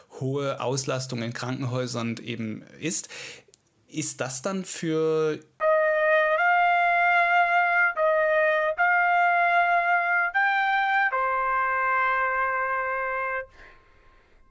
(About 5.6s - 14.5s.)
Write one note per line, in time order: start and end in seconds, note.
5.60 6.37 D#5
6.37 7.95 F5
7.95 8.74 D#5
8.77 10.33 F5
10.33 11.11 G5
11.11 13.48 C5